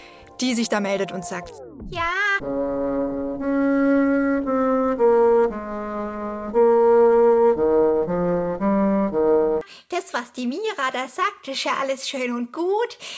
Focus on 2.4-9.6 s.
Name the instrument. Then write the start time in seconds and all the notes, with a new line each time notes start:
bassoon
2.40 C#3
3.38 C#4
4.45 C4
4.97 A#3
5.49 G#3
6.52 A#3
7.55 D#3
8.06 F3
8.59 G3
9.11 D#3